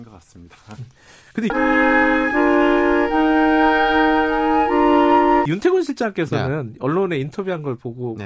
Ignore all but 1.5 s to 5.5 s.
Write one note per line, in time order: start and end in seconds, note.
1.50 2.30 C4
1.50 2.29 D#4
1.50 2.33 G#4
1.50 3.08 G#5
2.31 3.10 D4
2.31 3.09 F4
2.31 5.45 A#4
3.09 4.66 D#4
3.09 4.69 D#4
3.09 4.27 G5
4.29 4.68 G#5
4.66 5.45 D4
4.66 5.45 F4
4.66 5.45 A#5